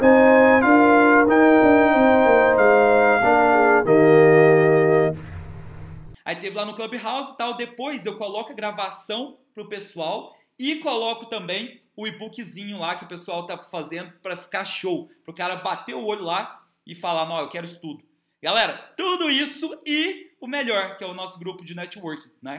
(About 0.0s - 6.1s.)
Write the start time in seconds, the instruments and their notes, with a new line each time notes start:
0.00 tuba C4, trombone D#4, horn C5, trumpet G#5
0.61 tuba D4, trombone F4, horn A#4, trumpet F5
1.27 tuba D#4, trombone D#4, trumpet G5
1.62 tuba D4
1.91 tuba C4, horn C5
2.25 tuba A#3
2.57 tuba G#3, trumpet F5
3.21 tuba A#3, trombone D4, horn A#4
3.53 horn G#4
3.84 tuba D#3, trombone A#3, horn G4, trumpet D#5